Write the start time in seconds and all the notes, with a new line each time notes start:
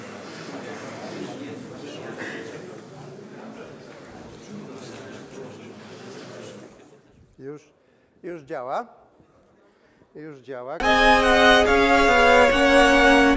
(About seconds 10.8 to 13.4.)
10.80 C4 G#4 D#5 G#5
11.22 F#5
11.66 C#4 C#5 F5
12.07 B3
12.50 A#3 C#4 F#5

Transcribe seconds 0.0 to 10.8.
Już, już działa. Już działa.